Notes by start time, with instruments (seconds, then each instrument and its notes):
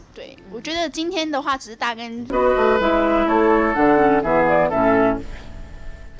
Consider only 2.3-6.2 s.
2.30 bassoon B3, clarinet F#4, oboe B4, flute D#5
2.55 bassoon A3
2.79 bassoon G#3, clarinet E4, flute E5
3.25 bassoon A3, oboe A4, flute C#5
3.74 bassoon D3, clarinet D4, flute F#5
3.97 clarinet C#4
4.22 bassoon E3, clarinet B3, oboe G#4, flute E5
4.48 flute D5
4.69 bassoon A2, clarinet C#4, oboe A4, flute E5